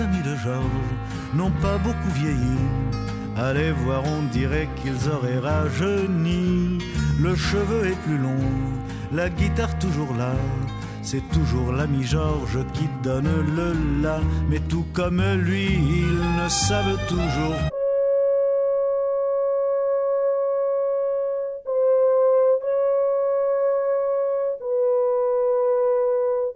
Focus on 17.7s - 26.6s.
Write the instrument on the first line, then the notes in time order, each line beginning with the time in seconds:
horn
17.70 C#5
21.65 C5
22.61 C#5
24.60 B4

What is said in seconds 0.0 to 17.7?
amis de Georges n'ont pas beaucoup vieilli. Allez voir, on dirait qu'ils auraient rajeuni. Le cheveu est plus long, la guitare toujours là. C'est toujours l'ami Georges qui donne le la. Mais tout comme lui, ils ne savent toujours